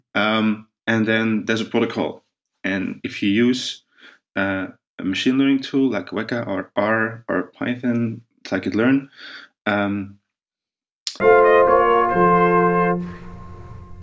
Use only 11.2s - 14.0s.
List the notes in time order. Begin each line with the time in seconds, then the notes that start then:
11.20 A3 F4 C5 F5
11.43 D#5
11.66 A#3 C#5
11.86 A#4
12.09 F3 A4 C5